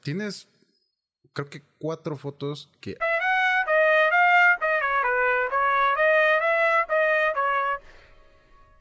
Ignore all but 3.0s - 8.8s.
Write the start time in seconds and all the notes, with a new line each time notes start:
3.00 E5
3.20 F#5
3.66 D#5
4.10 F5
4.60 D#5
4.80 C#5
5.03 B4
5.50 C#5
5.95 D#5
6.40 E5
6.88 D#5
7.34 C#5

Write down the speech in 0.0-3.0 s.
Tienes, creo que cuatro fotos que